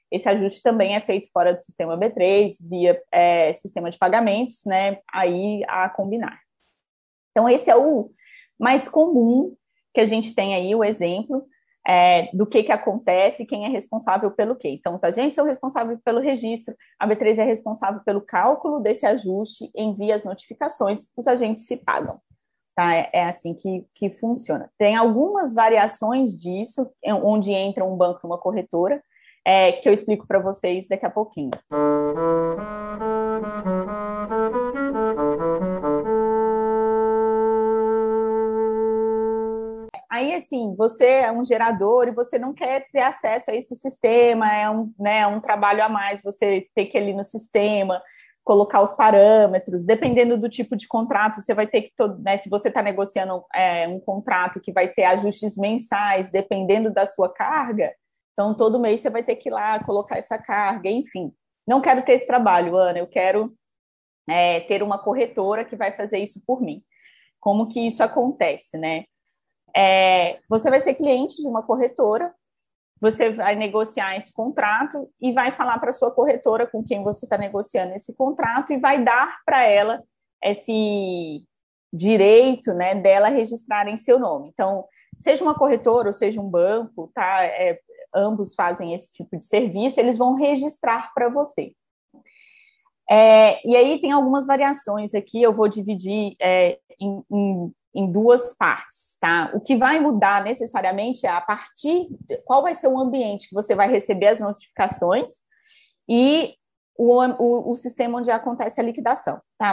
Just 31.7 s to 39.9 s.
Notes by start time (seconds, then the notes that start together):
31.71 D3
32.14 E3
32.56 G#3
32.98 A3
33.40 G#3
33.64 F#3
33.85 G#3
34.28 A3
34.51 B3
34.73 C#4
34.92 A3
35.15 D3
35.37 E3
35.59 F#3
35.81 D3
36.02 A3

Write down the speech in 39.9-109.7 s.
Aí, assim, você é um gerador e você não quer ter acesso a esse sistema, é um, né, um trabalho a mais você ter que ir ali no sistema, colocar os parâmetros, dependendo do tipo de contrato, você vai ter que, né, se você está negociando é, um contrato que vai ter ajustes mensais, dependendo da sua carga, então todo mês você vai ter que ir lá colocar essa carga, enfim. Não quero ter esse trabalho, Ana, eu quero é, ter uma corretora que vai fazer isso por mim como que isso acontece, né? É, você vai ser cliente de uma corretora, você vai negociar esse contrato e vai falar para sua corretora com quem você está negociando esse contrato e vai dar para ela esse direito, né, dela registrar em seu nome. Então, seja uma corretora ou seja um banco, tá? É, ambos fazem esse tipo de serviço, eles vão registrar para você. É, e aí tem algumas variações aqui, eu vou dividir é, em, em, em, duas partes, tá? O que vai mudar necessariamente é a partir, de, qual vai ser o ambiente que você vai receber as notificações e o, o, o sistema onde acontece a liquidação, tá?